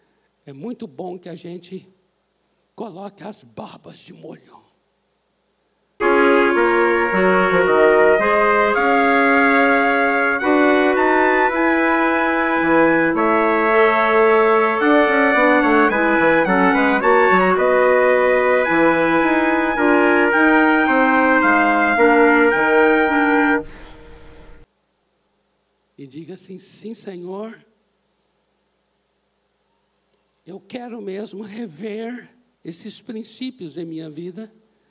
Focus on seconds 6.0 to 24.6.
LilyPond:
<<
  \new Staff \with { instrumentName = "trumpet" } { \time 4/4 \tempo 4 = 109 cis''2. dis''4~ | dis''4 f''2. | fis''4 a''4 gis''2~ | gis''4 e''2. |
fis''2 gis''4 fis''4 | a''8. ais''16 dis''2 gis''4~ | gis''2 g''2 | f''2 g''2 | }
  \new Staff \with { instrumentName = "trumpet" } { \time 4/4 gis'4 ais'2. | c''4 cis''2. | b'1~ | b'4 cis''2. |
d''4. cis''8 b'4 a'8 b'8 | cis''4 b'2.~ | b'4 ais'2 c''4~ | c''4 ais'2. | }
  \new Staff \with { instrumentName = "clarinet" } { \time 4/4 f'2 fis'2 | gis'1 | fis'2 e'2~ | e'2 a'2~ |
a'4 d'4 e'4 cis'4 | fis'2. e'4~ | e'4 f'4 dis'2~ | dis'4 d'4 dis'4 d'4 | }
  \new Staff \with { instrumentName = "bassoon" } { \time 4/4 cis'4 ais4 fis8. f16 dis4 | gis4 cis'2. | d'4 dis'4 e'2 | e4 a2. |
d'8 cis'8 b8 a8 gis8 e8 fis8 gis8 | ais8 fis8 b2 e4 | dis'4 d'4 dis'4 c'4 | gis4 ais4 dis2 | }
>>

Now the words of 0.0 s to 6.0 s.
é muito bom que a gente coloque as barbas de molho